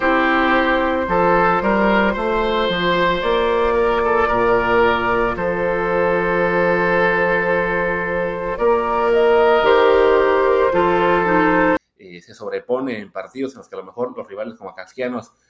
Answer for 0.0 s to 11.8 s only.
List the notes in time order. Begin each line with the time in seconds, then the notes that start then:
0.00 C4 E4 G4 C5
1.07 F3 F4 A4
1.61 G3 A#4
2.13 A3 C5
2.69 F3
3.21 A#3 D5
3.74 A#4
4.04 A4
4.27 A#2 A#4
5.35 F3 A4 C5
8.57 A#3 A#4 D5
9.12 D#5
9.62 D#3 G4 C5
10.72 F3 F4 A4
11.25 D#4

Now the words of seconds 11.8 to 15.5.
eh, se sobrepone en partidos en los que a lo mejor los rivales como casquianos